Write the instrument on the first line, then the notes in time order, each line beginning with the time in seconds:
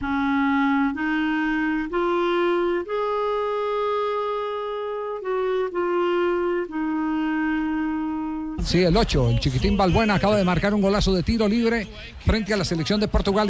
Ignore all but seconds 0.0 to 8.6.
clarinet
0.01 C#4
0.94 D#4
1.90 F4
2.85 G#4
5.21 F#4
5.71 F4
6.68 D#4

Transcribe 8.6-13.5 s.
Sí, el 8, el chiquitín Balbuena acaba de marcar un golazo de tiro libre frente a la selección de Portugal.